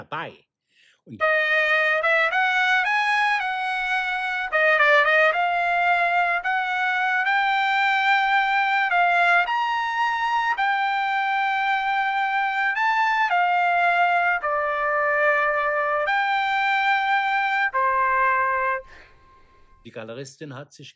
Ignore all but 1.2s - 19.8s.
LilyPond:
\new Staff \with { instrumentName = "trumpet" } { \time 4/4 \tempo 4 = 109 dis''4. e''8 fis''4 gis''4 | fis''2 dis''8 d''8 dis''8 f''8~ | f''4. fis''4. g''4~ | g''2 f''4 ais''4~ |
ais''4 g''2.~ | g''4 a''4 f''2 | d''2. g''4~ | g''2 c''2 | }